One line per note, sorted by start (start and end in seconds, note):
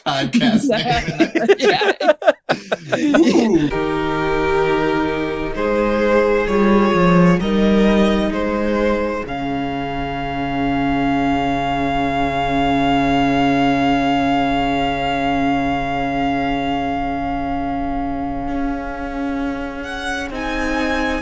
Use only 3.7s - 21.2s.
3.70 5.55 D#3
3.70 6.48 D#4
3.70 5.54 G4
3.70 5.53 A#4
5.55 6.47 G#3
5.55 7.40 G#4
5.55 6.47 C5
6.47 6.93 G3
6.47 7.39 F4
6.47 7.39 C#5
6.93 7.40 F3
7.39 8.30 G3
7.39 9.24 D#4
7.39 8.30 A#4
7.39 8.32 D#5
8.30 9.22 G#3
8.30 21.21 G#4
8.30 9.25 C5
9.26 18.48 C#3
9.26 20.32 C#4
9.26 19.82 F5
18.48 20.30 C#4
19.82 20.28 F#5
20.30 21.21 C4
20.30 21.21 D#4
20.30 21.21 G#5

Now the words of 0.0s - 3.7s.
podcast. yeah. Ooh,